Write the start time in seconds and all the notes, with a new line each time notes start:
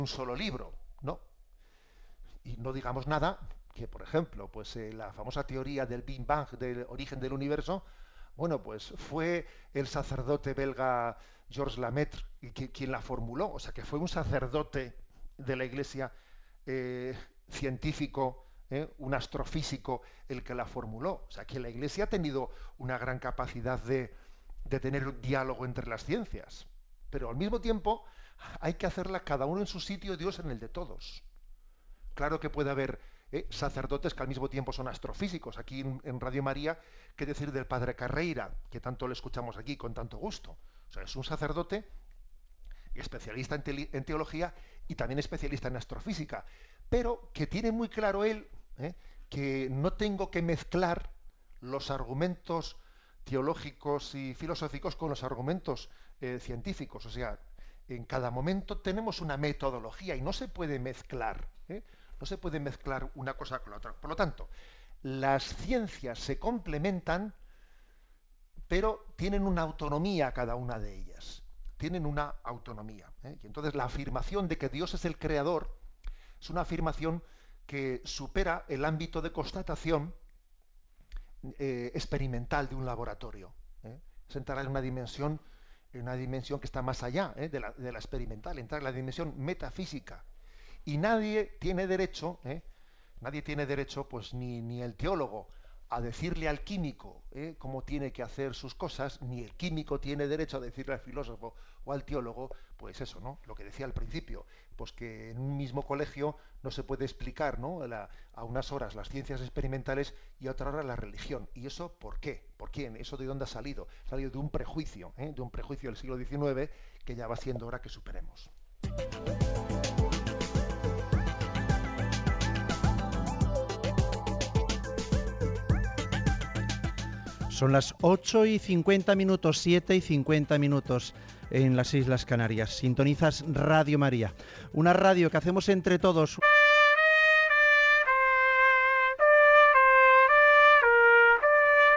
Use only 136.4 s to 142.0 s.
136.41 D5
136.96 D#5
137.49 D5
138.06 C5
139.19 D5
139.73 C5
140.28 D5
140.82 A#4
141.42 D5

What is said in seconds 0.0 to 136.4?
un solo libro, ¿no? Y no digamos nada que, por ejemplo, pues eh, la famosa teoría del Big Bang, del origen del universo, bueno, pues fue el sacerdote belga Georges Lamaitre quien la formuló, o sea que fue un sacerdote de la Iglesia científico ¿eh? un astrofísico el que la formuló. O sea, que la Iglesia ha tenido una gran capacidad de, tener un diálogo entre las ciencias. Pero al mismo tiempo hay que hacerla cada uno en su sitio, Dios en el de todos. Claro que puede haber ¿eh? sacerdotes que al mismo tiempo son astrofísicos. Aquí en, Radio María, ¿qué decir del padre Carreira, que tanto le escuchamos aquí con tanto gusto? O sea, es un sacerdote especialista en teología y también especialista en astrofísica, pero que tiene muy claro él ¿eh? que no tengo que mezclar los argumentos teológicos y filosóficos con los argumentos eh, científicos. O sea, en cada momento tenemos una metodología y no se puede mezclar. ¿eh? No se puede mezclar una cosa con la otra. Por lo tanto, las ciencias se complementan, pero tienen una autonomía cada una de ellas. Tienen una autonomía. Y entonces la afirmación de que Dios es el creador es una afirmación que supera el ámbito de constatación eh, experimental de un laboratorio. ¿eh? Es entrar en una dimensión, en una dimensión que está más allá ¿eh? de, la, experimental, entrar en la dimensión metafísica. Y nadie tiene derecho, nadie tiene derecho, pues ni, ni el teólogo, a decirle al químico ¿eh? cómo tiene que hacer sus cosas, ni el químico tiene derecho a decirle al filósofo o al teólogo, pues eso, ¿no? Lo que decía al principio, pues que en un mismo colegio no se puede explicar, ¿no? a unas horas las ciencias experimentales y a otra hora la religión. ¿Y eso por qué? ¿Por quién? ¿Eso de dónde ha salido? Ha salido de un prejuicio, ¿eh? de un prejuicio del siglo XIX que ya va siendo hora que superemos. Son las 8 y 50 minutos, 7 y 50 minutos en las Islas Canarias. Sintonizas Radio María, una radio que hacemos entre todos,